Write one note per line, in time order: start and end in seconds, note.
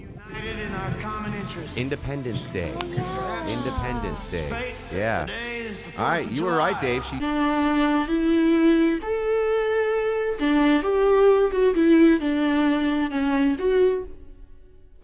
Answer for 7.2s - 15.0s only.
7.20 8.08 D4
8.08 8.99 E4
9.02 10.38 A4
10.39 10.82 D4
10.82 11.51 G4
11.51 11.74 F#4
11.75 12.20 E4
12.20 13.10 D4
13.10 13.56 C#4
13.58 14.04 F#4